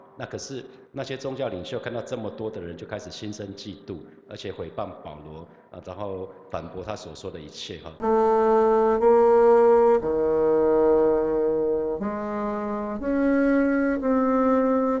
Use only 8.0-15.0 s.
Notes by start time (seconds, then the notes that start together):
8.00 A3
8.99 A#3
10.00 D#3
12.00 G#3
13.00 C#4
14.00 C4